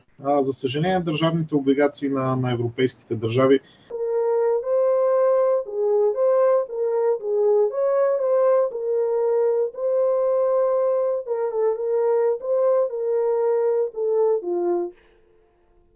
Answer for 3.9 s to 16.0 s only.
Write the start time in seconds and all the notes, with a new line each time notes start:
3.90 A#4
4.62 C5
5.66 G#4
6.14 C5
6.68 A#4
7.20 G#4
7.70 C#5
8.19 C5
8.71 A#4
9.74 C5
11.26 A#4
11.51 A4
11.75 A#4
12.40 C5
12.89 A#4
13.94 A4
14.42 F4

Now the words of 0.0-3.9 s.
А, за съжаление, държавните облигации на, на европейските държави